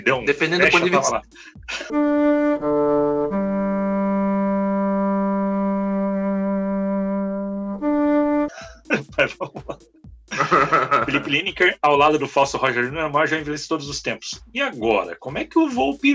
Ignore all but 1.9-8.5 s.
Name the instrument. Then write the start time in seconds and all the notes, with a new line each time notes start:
bassoon
1.90 D4
2.59 D3
3.29 G3
7.80 D4